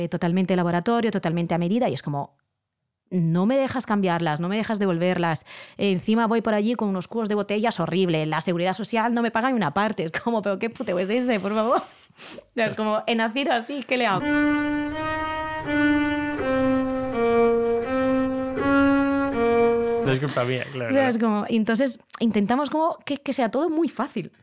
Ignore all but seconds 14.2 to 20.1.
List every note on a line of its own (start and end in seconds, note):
14.20 14.92 D4
14.92 15.65 D#4
15.65 16.38 D4
16.39 17.12 C4
17.13 17.85 A#3
17.85 18.58 C4
18.59 19.32 C#4
19.33 20.05 A#3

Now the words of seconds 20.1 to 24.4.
No es culpa mía, claro. Es como, entonces intentamos como que, que sea todo muy fácil.